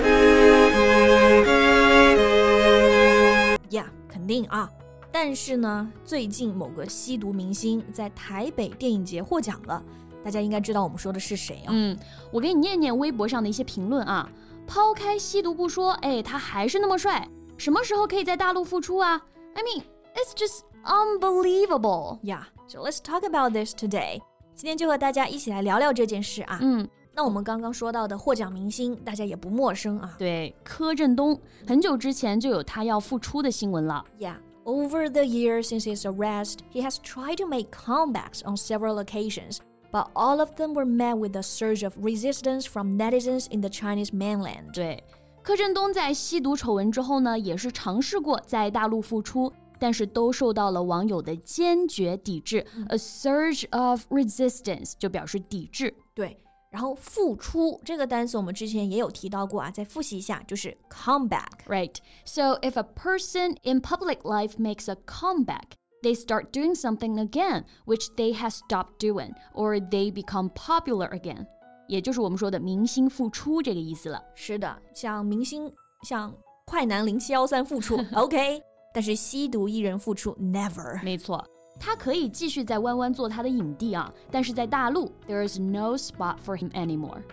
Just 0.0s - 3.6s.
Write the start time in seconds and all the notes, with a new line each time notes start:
0.00 C4 D#4 G#4 G#5
0.72 G#3 G#4 C5
1.44 C#4 C#5 F5
2.15 G#3 C5 D#5
2.90 G#5